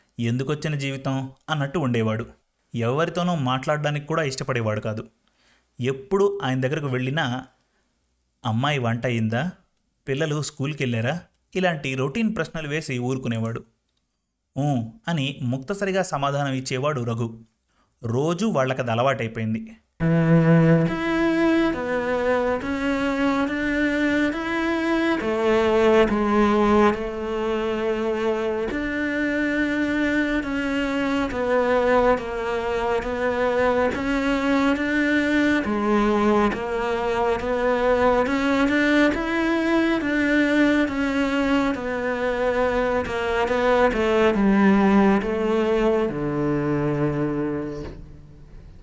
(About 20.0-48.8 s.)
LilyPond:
\new Staff \with { instrumentName = "cello" } { \time 4/4 \tempo 4 = 69 e4 e'4 b4 cis'4 | d'4 e'4 a4 gis4 | a2 d'2 | cis'4 b4 ais4 b4 |
cis'4 d'4 gis4 ais4 | b4 cis'8 d'8 e'4 d'4 | cis'4 b4. ais8 b8 a8 | g4 a4 d2 | }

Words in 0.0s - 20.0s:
ఎందుకొచ్చిన జీవితం? అన్నట్టు ఉండేవాడు. ఎవరితోనూ మాట్లాడడానికి కూడా ఇష్టపడేవాడు కాదు. ఎప్పుడు ఆయన దగ్గరకు వెళ్ళినా అమ్మాయి వంట అయిందా? పిల్లలు స్కూల్కి వెళ్ళారా ఇలాంటి రొటీన్ ప్రశ్నలు వేసి ఊరుకునేవాడు. ఊ అని ముక్తసరిగా సమాధానం ఇచ్చేవాడు రఘు. రోజు వాళ్ళకది అలవాటైపోయింది.